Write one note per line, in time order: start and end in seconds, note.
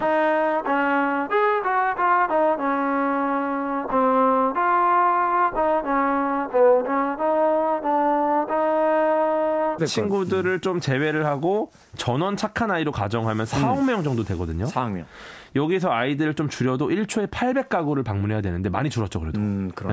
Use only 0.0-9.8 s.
0.00 0.64 D#4
0.66 1.30 C#4
1.30 1.62 G#4
1.63 1.96 F#4
1.97 2.29 F4
2.29 2.58 D#4
2.58 3.88 C#4
3.90 4.54 C4
4.54 5.52 F4
5.55 5.84 D#4
5.84 6.49 C#4
6.52 6.84 B3
6.85 7.18 C#4
7.18 7.82 D#4
7.82 8.47 D4
8.48 9.78 D#4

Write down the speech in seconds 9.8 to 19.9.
친구들을 좀 제외를 하고 전원 착한 아이로 가정하면 4억 명 정도 되거든요. 4학년. 여기서 아이들을 좀 줄여도 1초에 800가구를 방문해야 되는데 많이 줄었죠, 그래도. 음, 그럼.